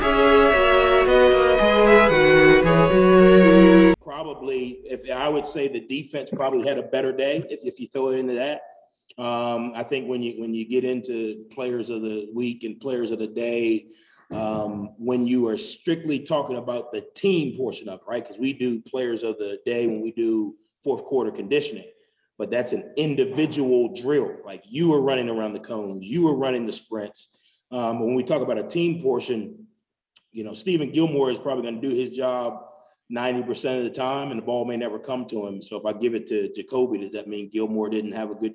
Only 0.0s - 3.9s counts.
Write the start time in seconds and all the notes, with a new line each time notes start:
0.00 C#4 G#4 C#5 E5
0.53 A#3 F#4
1.05 B3 B4 D#5
1.31 A#3
1.59 G#3 G#4
1.86 E5
2.09 D#3 F#4 F#5
2.63 E3 G#4 C#5
2.90 F#3 F#4
3.18 A#4
3.43 E4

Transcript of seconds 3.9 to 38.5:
Probably, if I would say the defense probably had a better day if, if you throw it into that. Um, I think when you when you get into players of the week and players of the day, um, when you are strictly talking about the team portion of it, right? Because we do players of the day when we do fourth quarter conditioning, but that's an individual drill. Like you are running around the cones, you are running the sprints. Um, when we talk about a team portion, you know, Steven Gilmore is probably going to do his job 90% of the time and the ball may never come to him. So if I give it to Jacoby, does that mean Gilmore didn't have a good,